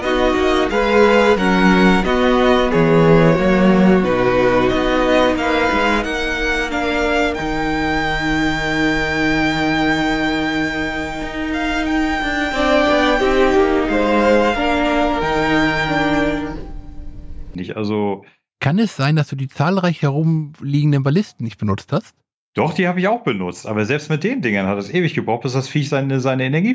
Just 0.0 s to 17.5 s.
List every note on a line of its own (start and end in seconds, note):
0.00 0.33 B3
0.00 0.70 D#4
0.00 0.71 F#4
0.00 0.68 D#5
0.36 0.69 A#3
0.69 1.36 G#3
0.69 1.36 G#4
0.69 1.37 B4
0.69 1.36 F5
1.36 2.02 F#3
1.36 2.04 C#4
1.36 2.04 A#4
1.36 2.04 F#5
2.04 2.70 B3
2.04 3.37 B3
2.04 2.70 F#4
2.04 2.71 D#5
2.70 3.38 E3
2.70 3.34 G#4
2.70 4.04 C#5
3.34 4.03 F#3
3.34 4.04 A#3
3.34 5.34 F#4
4.03 4.69 B2
4.03 6.69 D#4
4.03 4.68 B4
4.68 5.35 B3
4.68 5.35 D#5
5.35 5.68 A#3
5.35 6.03 B4
5.35 6.03 F5
5.72 6.04 G#3
6.03 7.38 A#3
6.03 12.53 A#4
6.03 6.70 F#5
6.69 7.36 D4
6.69 7.34 F5
7.34 11.21 D#3
7.34 12.52 D#4
7.34 11.50 G5
11.21 12.21 D#4
11.53 11.85 F5
11.85 13.85 G5
12.22 12.52 D4
12.52 12.85 C4
12.52 13.18 D4
12.52 13.19 D5
12.89 13.20 B3
13.18 13.53 C4
13.18 14.52 D#4
13.18 13.86 G4
13.54 13.88 A#3
13.87 14.54 G#3
13.87 14.54 C5
13.87 15.20 F5
14.54 15.21 A#3
14.54 15.21 D4
14.54 16.54 A#4
15.20 16.55 D#3
15.20 15.87 D#4
15.20 16.53 G5
15.87 16.53 D4